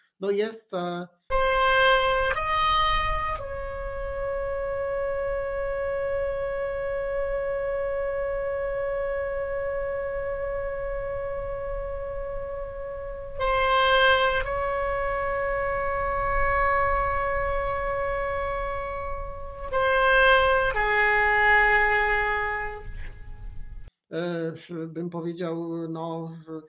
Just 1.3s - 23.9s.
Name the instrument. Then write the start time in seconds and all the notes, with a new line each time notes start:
oboe
1.30 C5
2.34 D#5
3.39 C#5
13.39 C5
14.44 C#5
19.71 C5
20.74 G#4